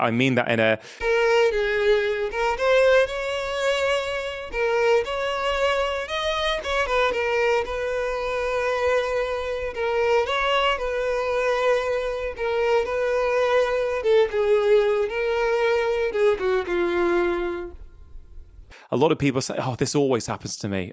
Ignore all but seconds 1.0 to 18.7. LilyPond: \new Staff \with { instrumentName = "violin" } { \time 4/4 \tempo 4 = 115 ais'4 gis'4. ais'8 c''4 | cis''2~ cis''8. ais'4 cis''16~ | cis''4.~ cis''16 dis''4 cis''8 b'8 ais'16~ | ais'8. b'2.~ b'16~ |
b'8. ais'4 cis''4 b'4~ b'16~ | b'4.~ b'16 ais'4 b'4~ b'16~ | b'4 a'8 gis'4. ais'4~ | ais'4 gis'8 fis'8 f'2 | }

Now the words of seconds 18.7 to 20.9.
a lot of people say, oh, this always happens to me.